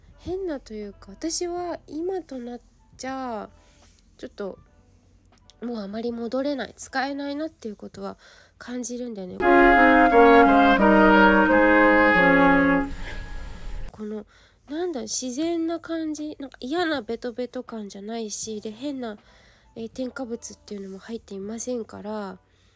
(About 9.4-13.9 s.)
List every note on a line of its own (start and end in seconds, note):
9.40 9.75 C#4
9.40 9.74 F4
9.40 10.09 G#4
9.40 10.77 F5
9.74 10.10 C4
9.74 10.08 D#4
10.09 10.45 A#3
10.09 10.78 C#4
10.09 10.45 C#5
10.45 10.76 G#3
10.45 10.80 C5
10.76 11.45 G3
10.76 12.16 D#4
10.76 11.49 A#4
10.76 11.11 D#5
11.12 11.47 C#5
11.47 12.14 G#3
11.47 12.89 G#4
11.47 12.13 C5
12.13 12.83 F3
12.13 12.87 C#4
12.13 12.82 C#5